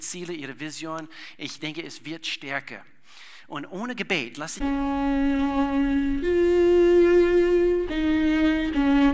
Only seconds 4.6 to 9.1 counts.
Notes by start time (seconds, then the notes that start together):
4.60 C#4
6.22 F4
7.89 D#4
8.74 C#4